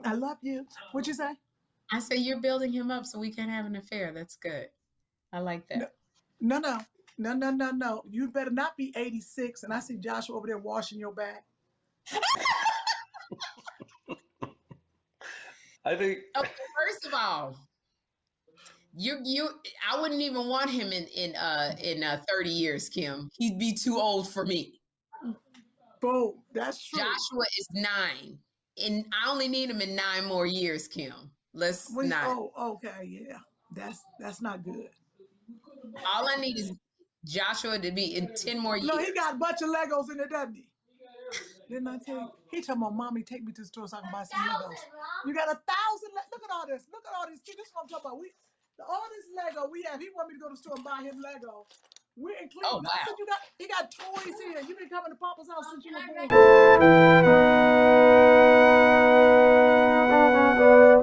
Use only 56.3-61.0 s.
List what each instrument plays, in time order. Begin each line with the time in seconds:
56.30 tuba A3, trombone E4, horn C5, trumpet A5
56.79 tuba E3, horn B4, trumpet G5
57.22 tuba B3, trombone D#4, trumpet F#5
60.10 trombone D4
60.32 trombone C#4
60.57 trombone B3, horn D5